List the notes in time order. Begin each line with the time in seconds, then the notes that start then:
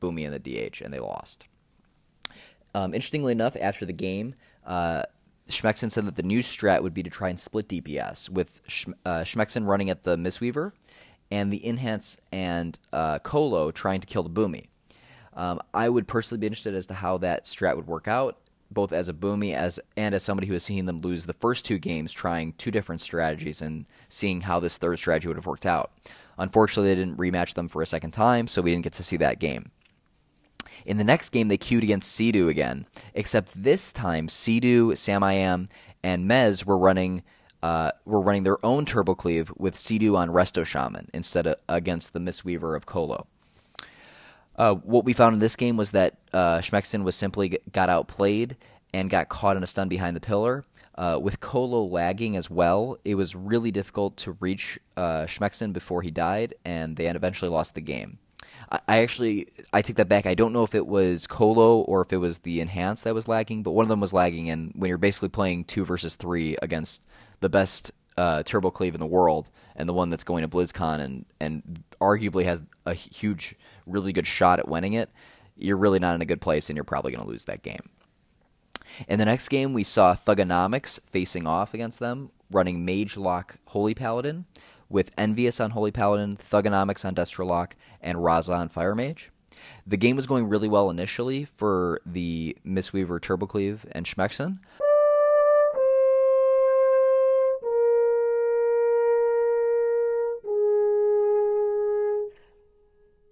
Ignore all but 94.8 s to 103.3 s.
94.80 D5
95.74 C5
97.62 A#4
100.43 G#4